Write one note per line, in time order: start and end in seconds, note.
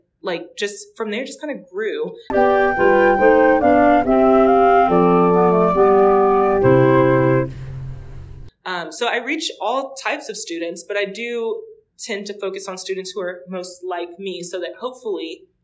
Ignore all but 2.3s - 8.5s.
2.30 2.77 B3
2.30 2.73 G4
2.30 2.75 D5
2.30 3.61 G5
2.76 3.19 G3
2.76 3.18 F4
2.76 3.17 B4
3.17 3.61 A3
3.17 3.60 D#4
3.17 3.60 C5
3.60 4.04 B3
3.60 4.03 D4
3.60 4.03 D5
3.60 4.03 F5
4.04 4.88 C4
4.04 5.33 C4
4.04 4.87 G4
4.04 4.46 E5
4.46 4.89 F5
4.87 5.73 F3
4.87 5.73 A4
4.87 6.61 D5
5.33 5.51 B3
5.51 5.72 A3
5.73 6.59 G3
5.73 6.60 B3
5.73 7.46 G4
6.61 7.49 C3
6.61 7.47 E4
6.61 7.47 C5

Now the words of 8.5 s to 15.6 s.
Um, so I reach all types of students, but I do tend to focus on students who are most like me so that hopefully